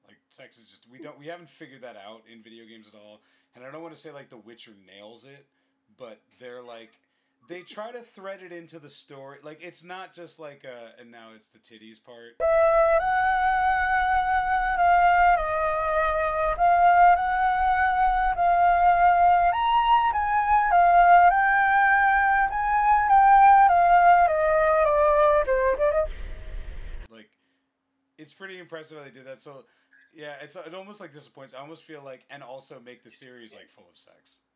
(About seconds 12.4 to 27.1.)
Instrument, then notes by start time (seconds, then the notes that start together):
flute
12.40 E5
12.99 F#5
14.77 F5
15.36 D#5
16.57 F5
17.15 F#5
18.35 F5
19.52 A#5
20.12 G#5
20.71 F5
21.30 G5
22.50 G#5
23.09 G5
23.68 F5
24.27 D#5
24.85 D5
25.46 C5
25.77 D5
25.91 D#5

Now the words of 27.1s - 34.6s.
Like it's pretty impressive how they did that. So yeah, it's it almost like disappoints. I almost feel like and also make the series like full of sex.